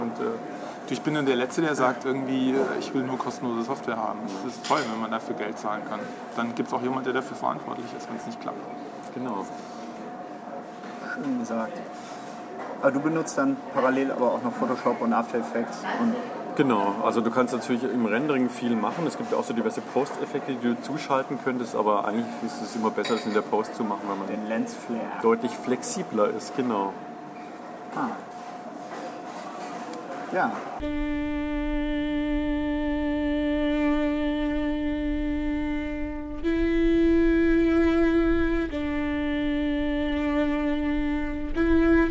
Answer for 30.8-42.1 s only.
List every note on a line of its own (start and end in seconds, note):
30.80 36.43 D4
36.43 38.69 E4
38.70 41.53 D4
41.55 42.10 E4